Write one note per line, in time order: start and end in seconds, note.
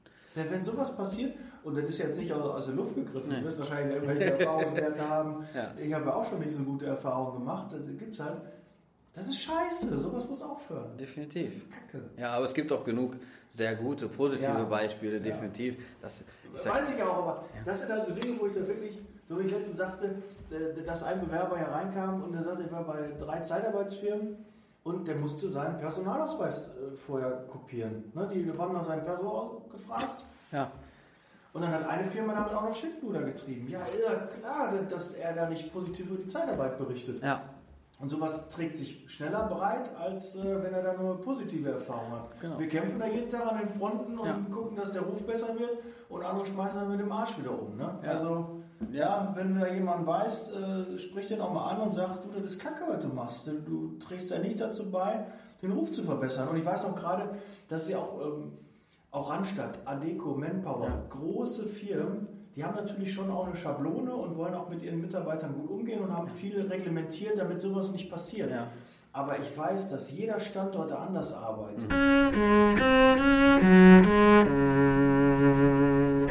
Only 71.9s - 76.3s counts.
71.90 72.32 C#4
72.34 72.77 G#3
72.79 73.18 C4
73.18 73.60 C#4
73.61 74.04 F#3
74.04 74.45 G#3
74.45 76.28 C#3